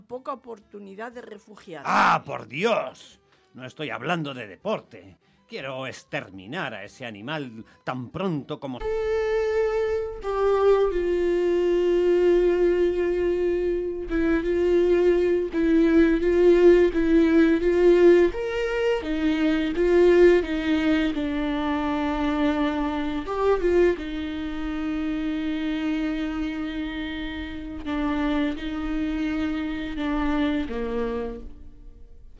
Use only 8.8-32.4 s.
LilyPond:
\new Staff \with { instrumentName = "viola" } { \time 4/4 \tempo 4 = 85 a'2 g'4 f'4~ | f'2.~ f'8 e'8 | f'4. e'4 f'4 e'8~ | e'8 f'4 ais'4 dis'4 f'8~ |
f'8 dis'4 d'2~ d'8~ | d'8 g'8 f'8 dis'2~ dis'8~ | dis'2. d'4 | dis'2 d'4 ais4 | }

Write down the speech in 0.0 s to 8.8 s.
poca oportunidad de refugiarse. ¡Ah, por Dios! No estoy hablando de deporte. Quiero exterminar a ese animal tan pronto como